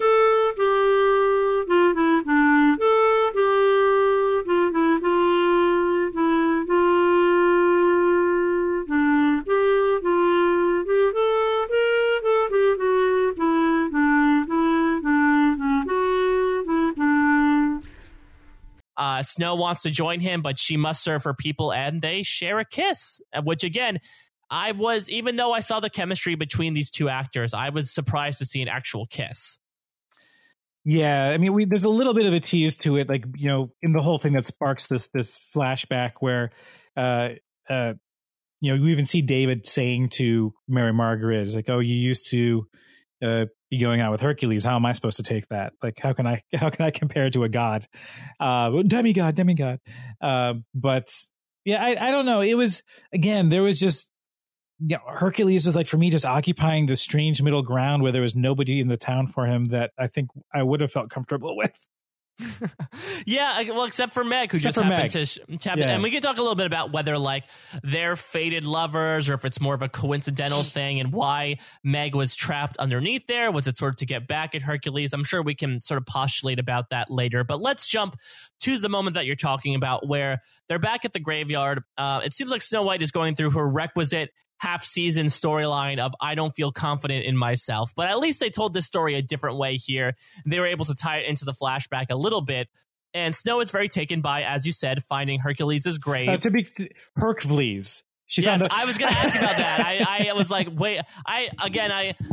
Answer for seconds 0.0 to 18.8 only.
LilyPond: \new Staff \with { instrumentName = "clarinet" } { \time 4/4 \tempo 4 = 108 a'4 g'2 f'8 e'8 | d'4 a'4 g'2 | f'8 e'8 f'2 e'4 | f'1 |
d'4 g'4 f'4. g'8 | a'4 ais'4 a'8 g'8 fis'4 | e'4 d'4 e'4 d'4 | cis'8 fis'4. e'8 d'4. | }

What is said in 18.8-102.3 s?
Uh, Snow wants to join him, but she must serve her people, and they share a kiss. uh, Which again, I was even though I saw the chemistry between these two actors, I was surprised to see an actual kiss. Yeah, I mean, we, there's a little bit of a tease to it, like you know, in the whole thing that sparks this this flashback where, uh, uh, you know, we even see David saying to Mary Margaret, "Is like, oh, you used to uh, be going out with Hercules. How am I supposed to take that? Like, how can I how can I compare it to a god, uh, demigod, demigod? Uh, but yeah, I, I don't know. It was again, there was just you know, Hercules was like for me just occupying this strange middle ground where there was nobody in the town for him that I think I would have felt comfortable with. Yeah, well, except for Meg, who Except just happened Meg. to, sh- to happen. Yeah. And we can talk a little bit about whether like they're fated lovers or if it's more of a coincidental thing and why Meg was trapped underneath there. Was it sort of to get back at Hercules? I'm sure we can sort of postulate about that later. But let's jump to the moment that you're talking about where they're back at the graveyard. Uh, it seems like Snow White is going through her requisite half season storyline of I don't feel confident in myself. But at least they told this story a different way here. They were able to tie it into the flashback a little bit. And Snow is very taken by, as you said, finding Hercules' grave. Uh, to be Hercules. She yes, found I was going to ask about that. I, I was like, wait, I again, I